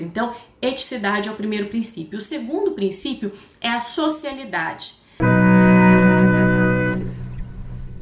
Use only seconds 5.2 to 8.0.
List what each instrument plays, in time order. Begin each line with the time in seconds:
5.20 tuba B2, cello F#3, flute D#4, trumpet B4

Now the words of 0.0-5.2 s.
Então, eticidade é o primeiro princípio. O segundo princípio é a socialidade.